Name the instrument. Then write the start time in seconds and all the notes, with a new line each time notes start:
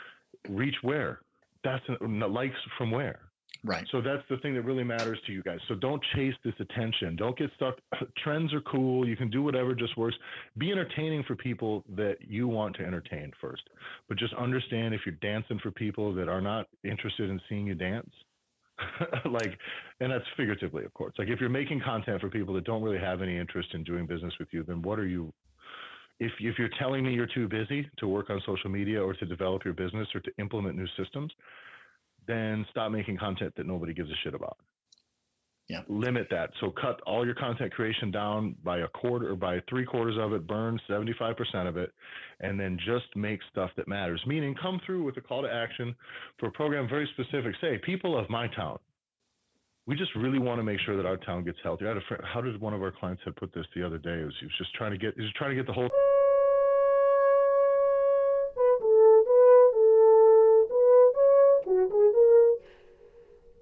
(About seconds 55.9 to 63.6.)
horn
55.90 C#5
58.56 B4
58.80 A4
59.25 B4
59.72 A4
60.70 B4
61.14 C#5
61.66 F#4
61.90 G#4
62.13 A#4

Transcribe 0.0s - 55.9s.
Reach where? That's likes from where? Right. So that's the thing that really matters to you guys. So don't chase this attention. Don't get stuck. Trends are cool. You can do whatever just works. Be entertaining for people that you want to entertain first. But just understand if you're dancing for people that are not interested in seeing you dance, like, and that's figuratively, of course. Like if you're making content for people that don't really have any interest in doing business with you, then what are you if, if you're telling me you're too busy to work on social media or to develop your business or to implement new systems, then stop making content that nobody gives a shit about. Yeah. Limit that. So cut all your content creation down by a quarter or by three quarters of it, burn 75% of it, and then just make stuff that matters. Meaning come through with a call to action for a program very specific. Say, people of my town, we just really want to make sure that our town gets healthy. I had a friend, how did one of our clients had put this the other day? It was, he was just trying to get, he was trying to get the whole